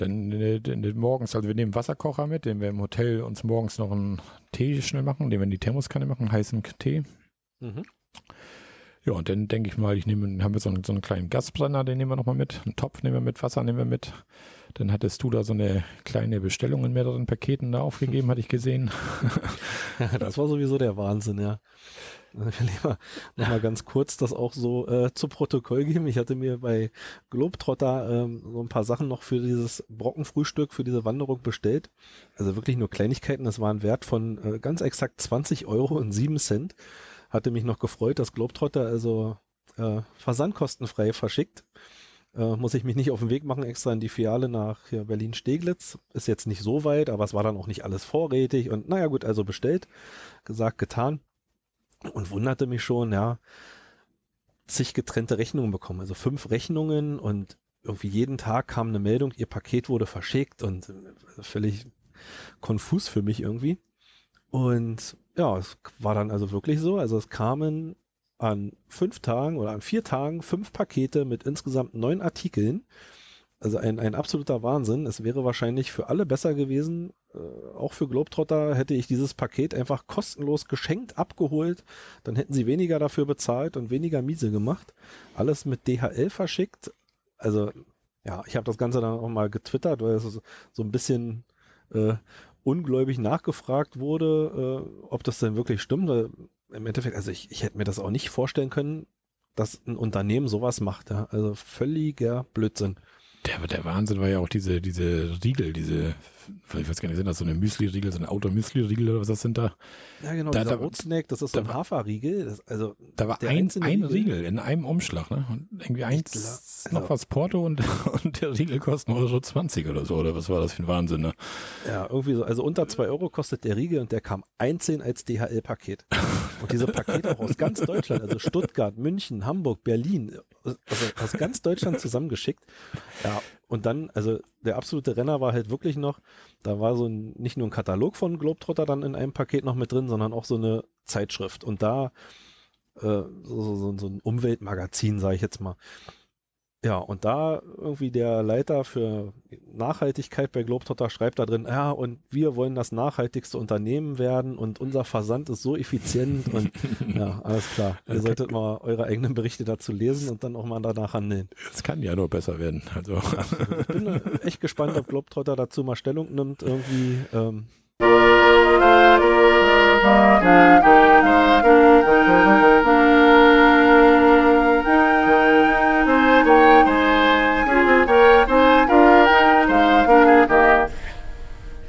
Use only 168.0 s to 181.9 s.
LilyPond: <<
  \new Staff \with { instrumentName = "flute" } { \time 4/4 \tempo 4 = 149 d''4. dis''8 f''4 d''4~ | d''4 dis''4 f''4 g''4 | f''2 g''2 | f''1~ |
f''4 g''2. | gis''4 g''4 gis''2~ | gis''4 g''4 gis''4 f''4 | g''4 f''2 dis''4 | }
  \new Staff \with { instrumentName = "oboe" } { \time 4/4 ais'2 c''4 ais'4~ | ais'2 gis'4 g'4 | c''4 ais'2.~ | ais'1~ |
ais'1 | c''4 cis''4 c''2 | gis'4 cis''4 c''4 ais'4~ | ais'4 c''4 ais'8 gis'8 g'4 | }
  \new Staff \with { instrumentName = "clarinet" } { \time 4/4 f'1~ | f'4 ais4 d'4 dis'4~ | dis'4 d'4 dis'2 | d'1~ |
d'4 dis'2.~ | dis'1 | f'4 ais'4 dis'4 f'4 | dis'2 d'4 ais4 | }
  \new Staff \with { instrumentName = "bassoon" } { \time 4/4 ais,4 ais4 a4 ais4 | gis4 g4 f4 dis4 | gis4 ais4 dis8 f8 g8 dis8 | ais1~ |
ais4 dis'4 dis4 dis'4 | c'4 ais4 gis2 | cis'8 c'8 ais4 c'4 d'4 | dis'4 gis4 ais4 dis4 | }
>>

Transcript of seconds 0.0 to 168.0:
Denn, äh, denn, denn morgens, also wir nehmen Wasserkocher mit, den wir im Hotel uns morgens noch einen Tee schnell machen, den wir in die Thermoskanne machen, heißen Tee. Mhm. Ja, und dann denke ich mal, ich nehme, haben wir so einen, so einen kleinen Gasbrenner, den nehmen wir nochmal mit. Einen Topf nehmen wir mit, Wasser nehmen wir mit. Dann hattest du da so eine kleine Bestellung in mehreren Paketen da aufgegeben, hatte ich gesehen. Ja, das war sowieso der Wahnsinn, ja. Ich will noch mal ganz kurz das auch so äh, zu Protokoll geben. Ich hatte mir bei Globetrotter ähm, so ein paar Sachen noch für dieses Brockenfrühstück, für diese Wanderung bestellt. Also wirklich nur Kleinigkeiten. Das war ein Wert von äh, ganz exakt 20 Euro und 7 Cent. Hatte mich noch gefreut, dass Globetrotter also äh, versandkostenfrei verschickt. Äh, muss ich mich nicht auf den Weg machen, extra in die Filiale nach Berlin-Steglitz. Ist jetzt nicht so weit, aber es war dann auch nicht alles vorrätig. Und naja gut, also bestellt, gesagt, getan. Und wunderte mich schon, ja, zig getrennte Rechnungen bekommen. Also fünf Rechnungen und irgendwie jeden Tag kam eine Meldung, ihr Paket wurde verschickt und äh, völlig konfus für mich irgendwie. Und ja, es war dann also wirklich so. Also es kamen an fünf Tagen oder an vier Tagen fünf Pakete mit insgesamt neun Artikeln. Also ein, ein absoluter Wahnsinn. Es wäre wahrscheinlich für alle besser gewesen, äh, auch für Globetrotter hätte ich dieses Paket einfach kostenlos geschenkt, abgeholt. Dann hätten sie weniger dafür bezahlt und weniger miese gemacht. Alles mit DHL verschickt. Also ja, ich habe das Ganze dann auch mal getwittert, weil es so- so ein bisschen äh, ungläubig nachgefragt wurde, äh, ob das denn wirklich stimmt. Weil Im Endeffekt, also ich, ich hätte mir das auch nicht vorstellen können, dass ein Unternehmen sowas macht. Ja? Also völliger Blödsinn. Der, der Wahnsinn war ja auch diese, diese Riegel, diese, ich weiß gar nicht, sind das so eine Müsli-Riegel, so ein Auto-Müsli-Riegel oder was das sind da? Ja, genau, Da- dieser da- Oatsnack, das ist so da ein Haferriegel. Das, also Da war ein, ein Riegel in einem Umschlag, ne? Und irgendwie eins, glaub- noch also- was Porto und, und der Riegel kostet Euro 20 oder so, oder was war das für ein Wahnsinn, ne? Ja, irgendwie so. Also unter zwei Euro kostet der Riegel und der kam einzeln als DHL-Paket. Und diese Pakete auch aus ganz Deutschland, also Stuttgart, München, Hamburg, Berlin, also aus ganz Deutschland zusammengeschickt. Ja, und dann, also der absolute Renner war halt wirklich noch, da war so ein, nicht nur ein Katalog von Globetrotter dann in einem Paket noch mit drin, sondern auch so eine Zeitschrift. Und da äh, so, so, so, ein Umweltmagazin, sage ich jetzt mal. Ja, und da irgendwie der Leiter für Nachhaltigkeit bei Globetrotter schreibt da drin, ja, und wir wollen das nachhaltigste Unternehmen werden und unser Versand ist so effizient und ja, alles klar. Ihr solltet mal eure eigenen Berichte dazu lesen und dann auch mal danach handeln. Es kann ja nur besser werden, also. Ich bin echt gespannt, ob Globetrotter dazu mal Stellung nimmt, irgendwie, ähm,